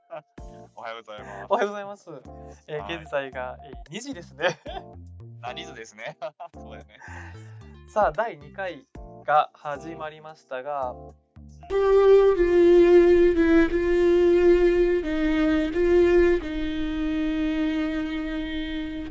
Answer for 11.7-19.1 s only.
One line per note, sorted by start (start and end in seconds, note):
11.70 12.35 G4
12.35 13.35 F4
13.35 13.69 E4
13.70 15.03 F4
15.03 15.71 D#4
15.73 16.41 F4
16.41 19.10 D#4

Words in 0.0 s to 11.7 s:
おはようございます。おはようございます、えーはい現在が、えー2時ですね あ、リズですね。そうだよね。さあ第2回 が始まりましたがうん。